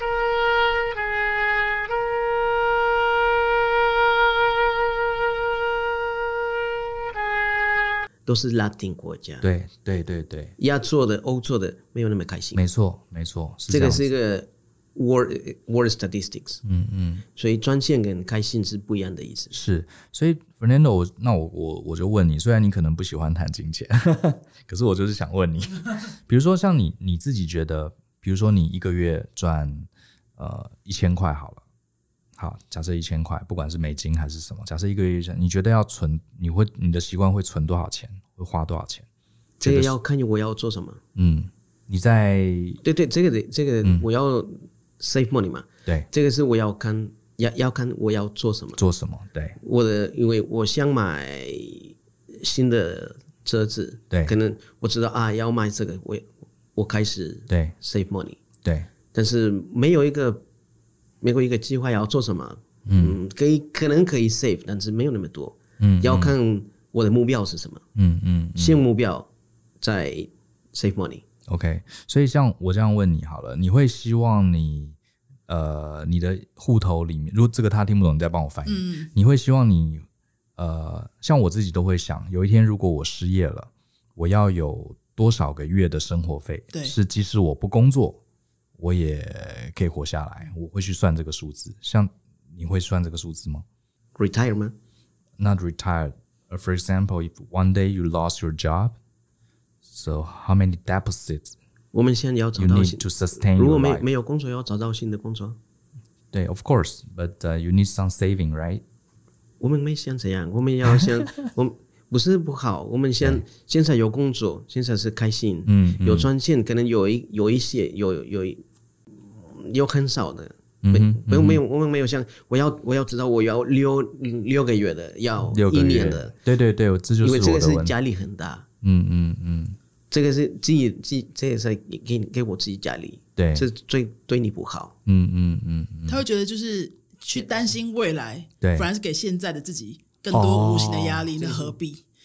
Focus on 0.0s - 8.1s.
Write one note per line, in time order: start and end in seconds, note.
0.00 0.95 A#4
0.95 1.89 G#4
1.89 7.13 A#4
7.14 8.07 G#4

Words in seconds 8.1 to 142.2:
都是 Latin 国家。对对对对，亚洲的、欧洲的没有那么开心。没错没错，这，这个是一个。World World Statistics，嗯嗯，所以赚钱跟开心是不一样的意思。是，所以 Fernando，那我我我就问你，虽然你可能不喜欢谈金钱，可是我就是想问你，比如说像你你自己觉得，比如说你一个月赚呃一千块好了，好，假设一千块，不管是美金还是什么，假设一个月你觉得要存，你会你的习惯会存多少钱，会花多少钱？这个要看我要做什么。嗯，你在对对，这个得这个我要。嗯 Save money 嘛，对，这个是我要看，要要看我要做什么，做什么，对，我的，因为我想买 新的车子，对，可能我知道啊，要买这个，我我开始对。save money，对，但是没有一个 没有一个计划要做什么，嗯，可以可能可以 save，但是没有那么多，嗯，要看我的目标是什么，嗯嗯，先目标 在 save money。OK，所以像我这样问你好了，你会希望你 呃你的户头里面，如果这个他听不懂，你再帮我翻译。嗯，你会希望你呃，像我自己都会想，有一天如果我失业了，我要有多少个月的生活费？对，是即使我不工作，我也可以活下来。我会去算这个数字。像你会算这个数字吗？Retire 吗？Not retired. For example, if one day you lost your job. So how many deposits? 我们现在要找到新的。如果没没有工作，要找到新的工作。对，of course, but、uh, you need some saving, right? 我们没想这样，我们要想，我们不是不好。我们现现在有工作，现在是开心，嗯，嗯。有赚钱，可能有一有一些有有有很少的，嗯、没没有没有，我们没有像，我要我要知道我要六六个月的，要一年的，对对对，这就是因为这个是压力很大，嗯嗯嗯。这个是自己自己，这也是给给我自己压力，对，这最对你不好。嗯嗯嗯，他会觉得就是去担心未来，对，反而是给现在的自己更多无形的压力，那何必？